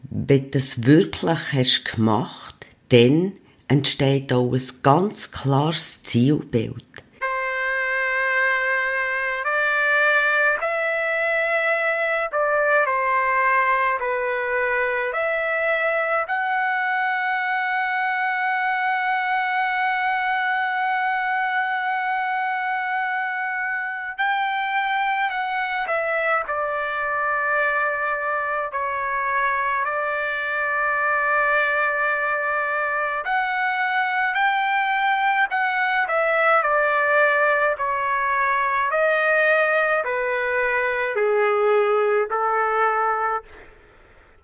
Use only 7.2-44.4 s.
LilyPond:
\new Staff \with { instrumentName = "trumpet" } { \time 4/4 \tempo 4 = 53 c''2 d''4 e''4~ | e''8 d''8 c''4 b'4 e''4 | fis''1~ | fis''2. g''4 |
fis''8 e''8 d''2 cis''4 | d''2. fis''4 | g''4 fis''8 e''8 d''4 cis''4 | dis''4 b'4 gis'4 a'4 | }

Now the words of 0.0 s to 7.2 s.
Wenn du das wirklich hast gemacht, dann entsteht auch ein ganz klares Zielbild,